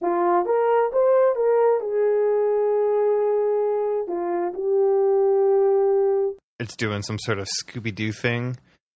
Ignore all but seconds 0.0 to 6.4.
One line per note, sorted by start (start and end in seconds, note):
0.01 0.45 F4
0.45 0.91 A#4
0.92 1.35 C5
1.35 1.80 A#4
1.80 4.07 G#4
4.07 4.52 F4
4.54 6.36 G4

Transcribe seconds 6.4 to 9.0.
it's doing some sort of Scooby Doo thing,